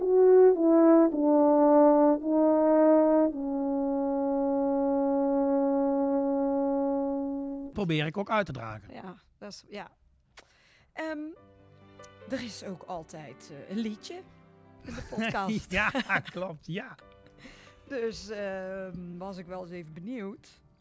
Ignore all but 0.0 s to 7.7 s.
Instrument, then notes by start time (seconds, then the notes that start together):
horn
0.00 F#4
0.55 E4
1.12 D4
2.21 D#4
3.32 C#4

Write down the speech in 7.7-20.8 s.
probeer ik ook uit te dragen. Ja, dat is, ja. Ehm, er is ook altijd eh, een liedje in de podcast. ja, klopt. Ja. Dus ehm, was ik wel eens even benieuwd